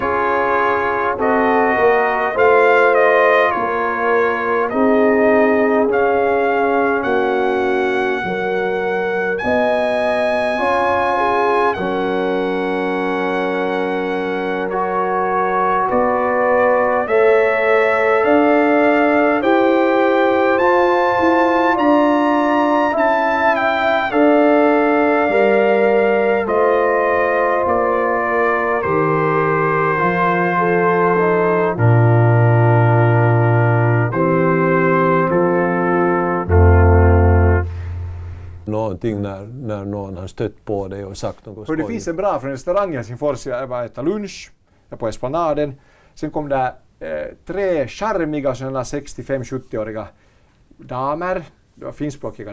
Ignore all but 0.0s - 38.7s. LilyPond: <<
  \new Staff \with { instrumentName = "trumpet" } { \time 4/4 \tempo 4 = 51 cis''4 dis''4 f''8 dis''8 cis''4 | dis''4 f''4 fis''2 | gis''2 fis''2~ | fis''8 cis''4 d''4 e''4 f''8~ |
f''8 g''4 a''4 ais''4 a''8 | g''8 f''2 dis''4 d''8~ | d''8 c''2~ c''8 ais'4~ | ais'4 c''4 a'4 f'4 | }
  \new Staff \with { instrumentName = "horn" } { \time 4/4 gis'4 a'8 ais'8 c''4 ais'4 | gis'2 fis'4 ais'4 | dis''4 cis''8 gis'8 ais'2~ | ais'4. b'4 cis''4 d''8~ |
d''8 c''2 d''4 e''8~ | e''8 d''2 c''4. | ais'2 a'4 f'4~ | f'4 g'4 f'4 c'4 | }
  \new Staff \with { instrumentName = "trombone" } { \time 4/4 f'4 fis'4 f'2 | dis'4 cis'2 fis'4~ | fis'4 f'4 cis'2~ | cis'8 fis'2 a'4.~ |
a'8 g'4 f'2 e'8~ | e'8 a'4 ais'4 f'4.~ | f'8 g'4 f'4 dis'8 d'4~ | d'4 c'2 a4 | }
  \new Staff \with { instrumentName = "tuba" } { \time 4/4 cis'4 c'8 ais8 a4 ais4 | c'4 cis'4 ais4 fis4 | b4 cis'4 fis2~ | fis4. b4 a4 d'8~ |
d'8 e'4 f'8 e'8 d'4 cis'8~ | cis'8 d'4 g4 a4 ais8~ | ais8 dis4 f4. ais,4~ | ais,4 e4 f4 f,4 | }
>>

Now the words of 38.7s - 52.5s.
någonting när, när någon har stött på dig och sagt något skojigt. Det finns en bra från restaurang i Helsingfors. Jag var och äta lunch på Esplanaden. Sen kom det eh, tre charmiga 65-70-åriga damer, det var finskspråkiga